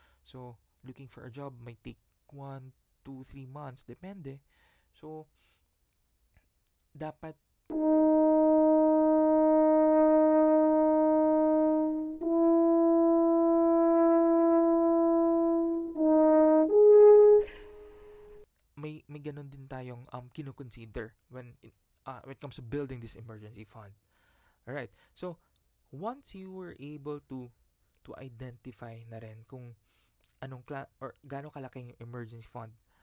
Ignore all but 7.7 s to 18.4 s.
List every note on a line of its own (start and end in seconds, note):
7.70 12.20 D#4
12.21 15.95 E4
15.95 16.68 D#4
16.68 17.43 G#4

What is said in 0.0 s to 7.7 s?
So looking for a job may take 1 2, 3 months, depende. So, dapat